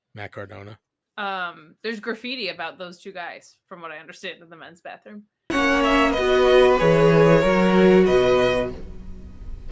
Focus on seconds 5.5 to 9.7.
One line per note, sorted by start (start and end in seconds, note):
5.50 6.17 A#3
5.50 6.15 C#4
5.50 6.11 C#5
5.50 5.82 F#5
5.83 6.12 E5
6.11 7.38 B4
6.11 6.75 D#5
6.17 6.80 B3
6.17 6.78 F#4
6.78 7.43 E3
6.78 7.42 G#4
6.78 8.05 C#5
7.40 8.07 F#3
7.40 8.71 F#4
7.40 8.04 A#4
8.05 8.71 B2
8.05 8.69 B4
8.05 8.69 D#5